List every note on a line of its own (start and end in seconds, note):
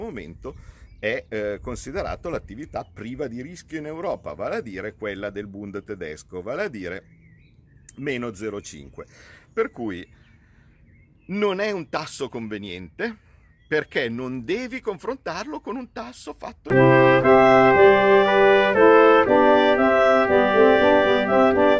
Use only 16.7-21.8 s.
16.70 17.21 C3
16.70 17.22 E4
16.70 17.21 G4
16.70 17.22 C5
17.21 17.72 C4
17.21 18.74 G4
17.21 18.25 C5
17.21 17.73 E5
17.74 18.73 G3
17.74 18.74 D5
18.26 18.74 B4
18.73 19.24 A3
18.73 19.25 E4
18.73 19.25 A4
18.73 19.25 C5
19.25 19.77 B3
19.25 19.76 D4
19.25 21.79 G4
19.25 19.76 D5
19.76 20.28 C4
19.76 20.27 C4
19.76 20.27 E5
20.27 20.53 G3
20.27 20.53 B3
20.27 21.27 D5
20.53 20.79 A3
20.53 20.80 C4
20.79 21.05 B3
20.79 21.03 D4
21.03 21.29 G3
21.03 21.27 B3
21.27 21.52 C4
21.27 21.54 C4
21.27 21.52 E5
21.52 21.79 B3
21.52 21.78 D4
21.52 21.79 D5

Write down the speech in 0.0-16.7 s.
momento è eh, considerato l'attività priva di rischio in Europa, vale a dire quella del Bund tedesco, vale a dire meno 0,5. Per cui non è un tasso conveniente, perché non devi confrontarlo con un tasso fatto